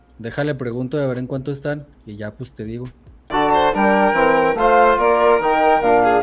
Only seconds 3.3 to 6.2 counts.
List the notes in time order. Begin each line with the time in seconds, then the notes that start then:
3.30 D3 F#4 D5 A5
3.53 C5
3.73 G3 D4 A#4 G5
4.12 E3 C4
4.54 A3 F4 C5 F5
4.98 A#3 A#4 D5
5.39 D#3 D#4 G5
5.80 A#2 D4 F5
6.03 G#4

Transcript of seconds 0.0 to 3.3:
déjale pregunto de ver en cuánto están y ya pues te digo.